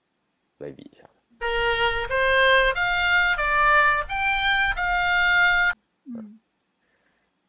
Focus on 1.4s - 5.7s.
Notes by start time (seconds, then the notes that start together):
1.41 A#4
2.09 C5
2.75 F5
3.37 D5
4.08 G5
4.75 F5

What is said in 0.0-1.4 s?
类比一下。